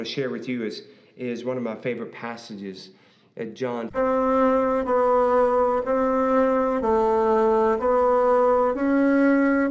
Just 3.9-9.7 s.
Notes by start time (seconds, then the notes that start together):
3.94 C4
4.85 B3
5.85 C4
6.81 A3
7.79 B3
8.74 C#4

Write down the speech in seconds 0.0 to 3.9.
to share with you is, is one of my favorite passages at John